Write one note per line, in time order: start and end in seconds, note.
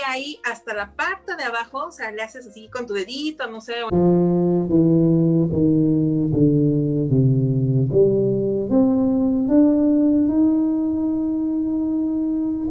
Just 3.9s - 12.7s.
3.90 4.69 F3
4.69 5.49 E3
5.51 6.31 D#3
6.33 7.09 D3
7.09 7.89 C3
7.91 8.69 G3
8.69 9.48 C4
9.48 10.28 D4
10.28 12.68 D#4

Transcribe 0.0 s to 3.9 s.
ahí hasta la parte de abajo, o sea, le haces así con tu dedito, no sé, o